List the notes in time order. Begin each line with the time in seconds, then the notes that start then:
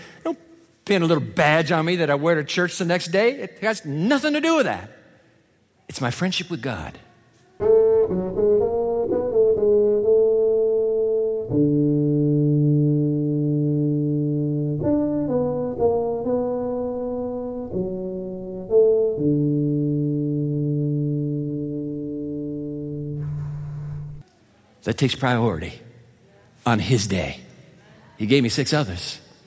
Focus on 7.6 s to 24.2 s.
7.60 A3
8.09 F#3
8.36 G#3
8.60 A#3
9.11 B3
9.31 A3
9.56 G#3
10.03 A3
11.50 D3
14.82 D4
15.28 B3
15.78 A#3
16.24 B3
17.72 F#3
18.69 A3
19.17 D3